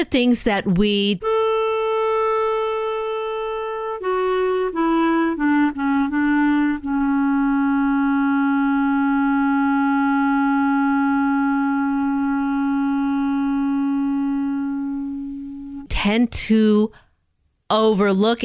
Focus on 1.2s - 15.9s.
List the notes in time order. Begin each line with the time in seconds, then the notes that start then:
1.22 A4
4.00 F#4
4.72 E4
5.36 D4
5.75 C#4
6.09 D4
6.81 C#4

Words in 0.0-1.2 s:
things that we